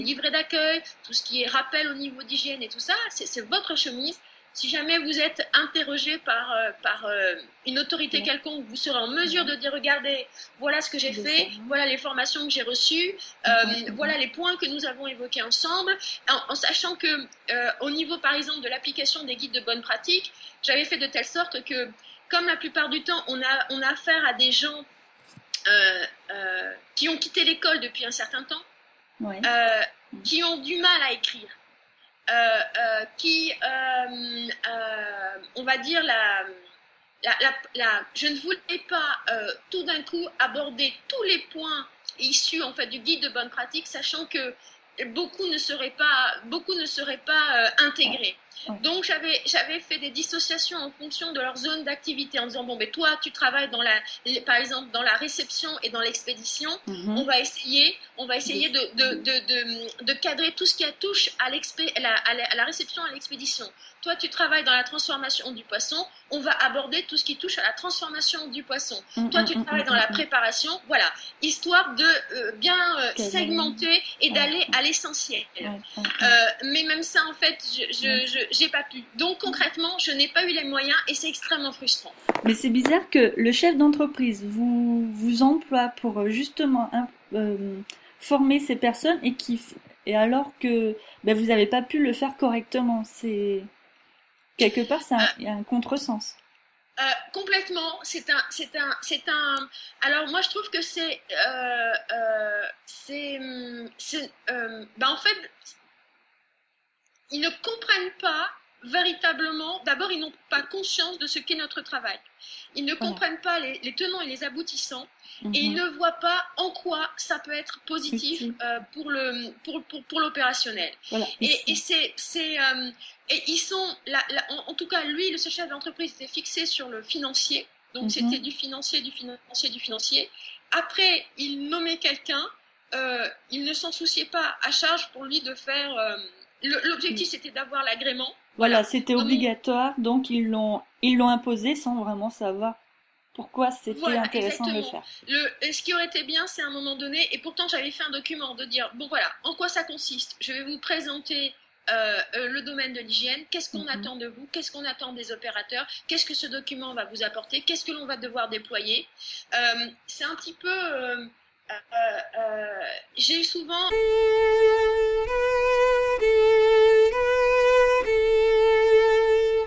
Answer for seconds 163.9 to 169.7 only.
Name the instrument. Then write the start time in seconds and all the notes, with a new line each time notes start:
violin
163.90 A4
165.26 B4
166.20 A4
167.11 B4
168.05 A4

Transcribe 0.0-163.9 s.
livret d'accueil, tout ce qui est rappel au niveau d'hygiène et tout ça, c'est votre chemise. Si jamais vous êtes interrogé par, euh, par euh, une autorité Ouais. quelconque, vous serez en mesure de dire, regardez, voilà ce que j'ai fait, voilà les formations que j'ai reçues, euh, Mhm. voilà les points que nous avons évoqués ensemble, en, en sachant que euh, au niveau par exemple de l'application des guides de bonne pratique, j'avais fait de telle sorte que comme la plupart du temps on a, on a affaire à des gens euh, euh, qui ont quitté l'école depuis un certain temps, Ouais. euh, qui ont du mal à écrire, qui, on va dire, la, la, la, la- je ne voulais pas tout d'un coup aborder tous les points issus en fait du guide de bonne pratique, sachant que beaucoup ne seraient pas, beaucoup ne seraient pas intégrés. Ouais. Donc j'avais j'avais fait des dissociations en fonction de leur zone d'activité en disant bon mais toi tu travailles dans la par exemple dans la réception et dans l'expédition Mhm. on va essayer, on va essayer de, de, de, de, de cadrer tout ce qui touche à, l'expé- à, la, à la- à la réception, à l'expédition. Toi, tu travailles dans la transformation du poisson. On va aborder tout ce qui touche à la transformation du poisson. Mhm, Toi, tu mhm, travailles dans la préparation. Voilà, histoire de euh, bien euh, segmenter et d'aller à l'essentiel. Euh, mais même ça, en fait, je j'ai pas pu. Donc concrètement, je n'ai pas eu les moyens et c'est extrêmement frustrant. Mais c'est bizarre que le chef d'entreprise vous vous emploie pour justement former ces personnes et qui et alors que ben, vous n'avez pas pu le faire correctement. C'est quelque part c'est un, il y a un contresens. Euh, complètement, c'est un, c'est un, c'est un. Alors moi je trouve que c'est, euh, euh, c'est, c'est, ben en fait, ils ne comprennent pas véritablement. D'abord, ils n'ont pas conscience de ce qu'est notre travail. Ils ne comprennent pas les, les tenants et les aboutissants, et ils Mhm. ne voient pas en quoi ça peut être positif euh, pour le, pour, pour, pour l'opérationnel. Voilà. Et, et c'est, c'est, euh, et ils sont, là, là, en, en tout cas, lui, le chef d'entreprise était fixé sur le financier. Donc Mhm. c'était du financier, du financier, du financier. Après, il nommait quelqu'un. Euh, il ne s'en souciait pas à charge pour lui de faire. euh, L'objectif, c'était d'avoir l'agrément. Voilà, c'était Comme- obligatoire, donc ils l'ont ils l'ont imposé sans vraiment savoir pourquoi c'était Voilà, intéressant de le faire. Le, et ce qui aurait été bien, c'est à un moment donné, et pourtant j'avais fait un document de dire, bon voilà, en quoi ça consiste? Je vais vous présenter euh, euh, le domaine de l'hygiène, qu'est-ce qu'on Mhm. attend de vous, qu'est-ce qu'on attend des opérateurs, qu'est-ce que ce document va vous apporter, qu'est-ce que l'on va devoir déployer? Euh, c'est un petit peu... euh, euh, euh, j'ai souvent,